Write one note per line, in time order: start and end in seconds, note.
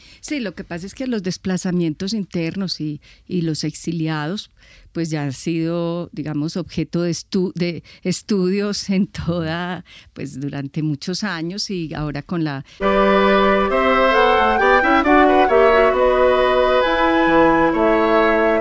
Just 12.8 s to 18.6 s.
12.80 13.69 G3
12.80 14.10 G4
12.80 13.70 B4
12.80 13.70 D5
13.69 14.14 C4
13.69 14.59 C5
13.69 14.14 E5
14.10 14.36 B3
14.10 14.55 A4
14.10 14.57 F#5
14.37 14.59 A3
14.57 14.82 B3
14.57 14.80 G4
14.57 14.82 D5
14.57 15.02 G5
14.82 15.03 C#4
14.82 15.04 E4
14.82 15.04 E5
15.03 15.48 D4
15.03 15.48 F#4
15.03 15.26 D5
15.03 15.49 F#5
15.27 15.47 B4
15.47 15.91 A#3
15.47 15.71 G4
15.47 15.92 C#5
15.47 15.94 E5
15.72 16.84 F#4
15.91 16.81 B3
15.91 17.72 B4
15.91 16.81 D#5
16.81 18.60 E4
16.81 17.26 E4
16.81 17.70 G#5
17.26 17.71 E3
17.72 18.60 A3
17.72 18.60 C#5
17.72 18.60 E5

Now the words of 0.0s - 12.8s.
Sí, lo que pasa es que los desplazamientos internos y los exiliados, pues ya han sido, digamos, objeto de, de estudios en toda, pues durante muchos años y ahora con la